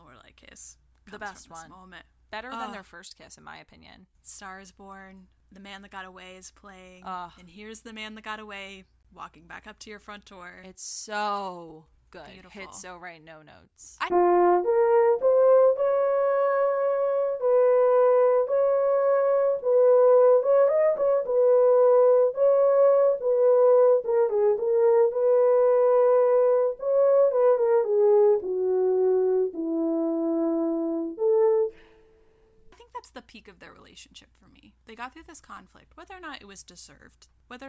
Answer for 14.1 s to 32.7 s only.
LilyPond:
\new Staff \with { instrumentName = "horn" } { \time 4/4 \tempo 4 = 109 f'4 ais'4 c''4 cis''4~ | cis''2 b'2 | cis''2 b'4. cis''8 | dis''8 cis''8 b'2 cis''4~ |
cis''8 b'4. ais'8 gis'8 ais'4 | b'2. cis''4 | b'8 ais'8 gis'4 fis'2 | e'2. a'4 | }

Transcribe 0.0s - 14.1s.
Lorelai kiss, The best one. moment. Better than their first kiss, in my opinion. Star is Born, The Man That Got Away is playing, and here's the man that got away walking back up to your front door. It's so good. Beautiful. Hit so right, no notes. I